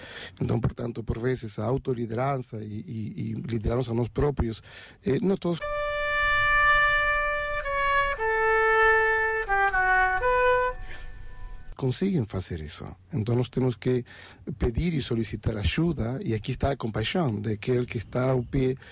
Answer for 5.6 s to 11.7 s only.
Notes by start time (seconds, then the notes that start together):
5.60 D5
7.63 C#5
8.18 A4
9.47 G4
9.71 F#4
10.21 B4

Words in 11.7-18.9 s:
conseguem fazer isso. Então, nós temos que pedir e solicitar ajuda, e aqui está a compaixão de aquele que está ao pé